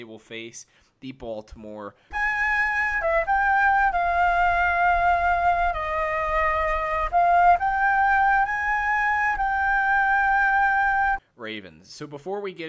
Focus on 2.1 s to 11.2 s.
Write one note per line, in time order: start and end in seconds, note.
2.12 3.01 G#5
3.01 3.24 E5
3.26 3.92 G5
3.92 5.73 F5
5.73 7.09 D#5
7.11 7.57 F5
7.59 8.45 G5
8.45 9.36 G#5
9.37 11.19 G5